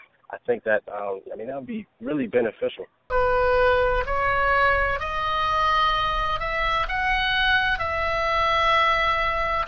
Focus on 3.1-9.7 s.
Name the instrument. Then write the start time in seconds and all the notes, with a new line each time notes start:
oboe
3.10 B4
4.05 C#5
4.99 D#5
6.39 E5
6.88 F#5
7.78 E5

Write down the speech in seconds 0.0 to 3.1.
I think that, um, I mean, that would be really beneficial